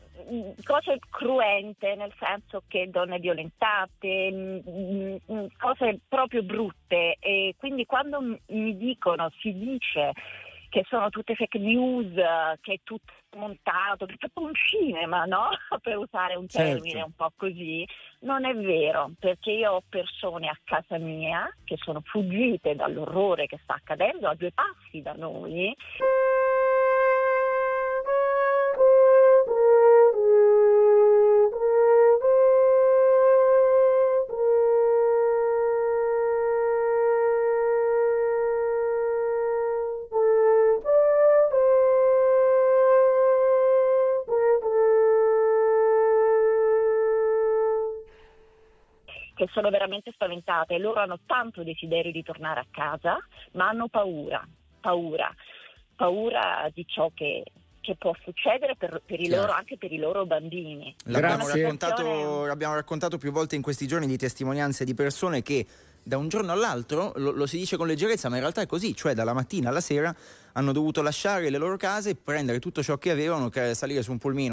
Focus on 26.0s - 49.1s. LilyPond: \new Staff \with { instrumentName = "horn" } { \time 4/4 \tempo 4 = 87 c''2. cis''4 | c''4 ais'4 gis'2 | ais'4 c''2. | ais'1~ |
ais'1~ | ais'8 a'4 d''4 c''4.~ | c''2~ c''8 ais'8 a'4~ | a'1 | }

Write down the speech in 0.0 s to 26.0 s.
cose cruente, nel senso che donne violentate, mm, mm, cose proprio brutte. E quindi quando mi dicono, si dice che sono tutte fake news, che è tutto montato, che è tutto un cinema, no? per usare un termine certo. un po' così, non è vero, perché io ho persone a casa mia che sono fuggite dall'orrore che sta accadendo a due passi da noi,